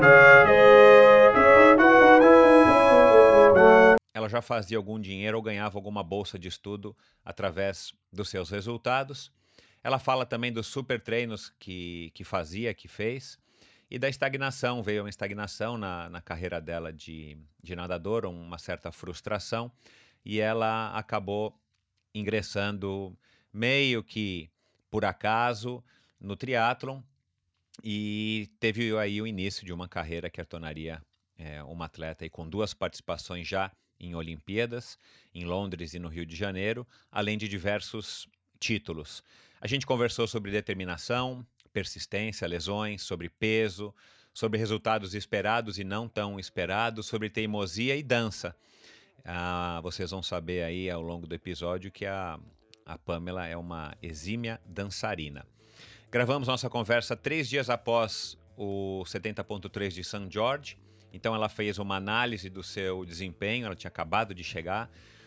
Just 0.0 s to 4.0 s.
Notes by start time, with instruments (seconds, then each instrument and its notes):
0.00 tuba C#3, trombone G#4, horn C#5, trumpet F5
0.43 tuba G#3, horn C5, trumpet D#5
1.33 tuba C#4, horn C#5, trumpet E5
1.55 tuba D#4
1.77 tuba E4, trombone F#4, horn B4, trumpet F#5
2.00 tuba D#4
2.20 tuba E4, trombone E4, trumpet G#5
2.42 tuba D#4
2.67 tuba C#4, horn C#5
2.90 tuba B3
3.10 tuba A3
3.30 tuba G#3
3.52 tuba F#3, trombone A3, trumpet F#5